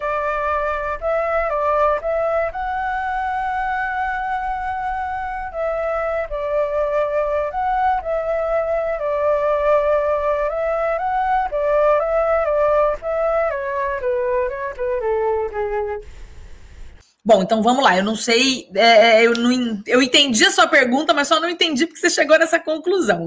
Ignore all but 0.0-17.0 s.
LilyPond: \new Staff \with { instrumentName = "flute" } { \time 4/4 \tempo 4 = 120 d''2 e''4 d''4 | e''4 fis''2.~ | fis''2. e''4~ | e''8 d''2~ d''8 fis''4 |
e''2 d''2~ | d''4 e''4 fis''4 d''4 | e''4 d''4 e''4 cis''4 | b'4 cis''8 b'8 a'4 gis'4 | }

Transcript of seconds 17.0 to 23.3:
Bom, então vamos lá. Eu não sei, é, é, eu, não, eu entendi a sua pergunta, mas só não entendi porque você chegou nessa conclusão.